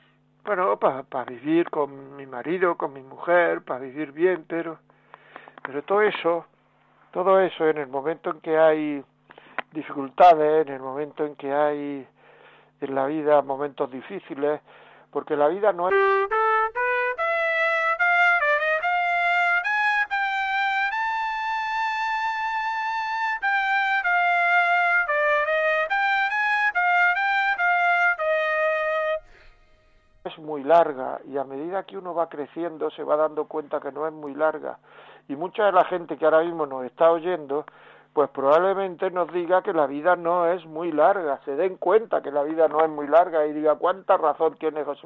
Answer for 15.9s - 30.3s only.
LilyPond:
\new Staff \with { instrumentName = "trumpet" } { \time 4/4 \tempo 4 = 144 g'4 a'4 b'4 e''4~ | e''4 f''4 d''8 dis''8 f''4~ | f''4 gis''4 g''2 | a''1~ |
a''2 g''4. f''8~ | f''2 d''4 dis''4 | g''4 gis''4 f''4 g''4 | f''4. dis''2~ dis''8 | }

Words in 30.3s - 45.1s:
es muy larga y a medida que uno va creciendo se va dando cuenta que no es muy larga y mucha de la gente que ahora mismo nos está oyendo pues probablemente nos diga que la vida no es muy larga, se den cuenta que la vida no es muy larga y diga cuánta razón tiene José